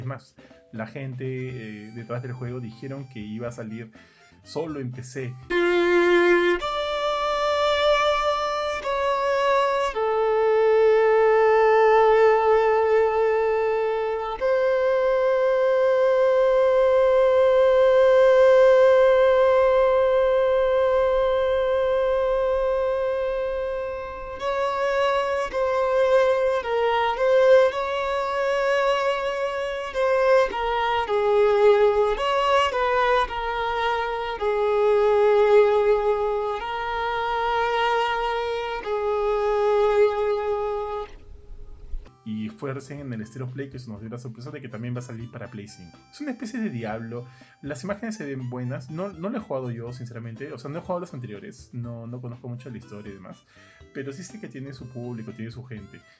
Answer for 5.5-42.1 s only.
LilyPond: \new Staff \with { instrumentName = "violin" } { \time 4/4 \tempo 4 = 54 f'4 d''2 cis''4 | a'1 | c''1~ | c''1~ |
c''4 cis''4 c''4 ais'8 c''8 | cis''2 c''8 ais'8 gis'4 | cis''8 b'8 ais'4 gis'2 | ais'2 gis'2 | }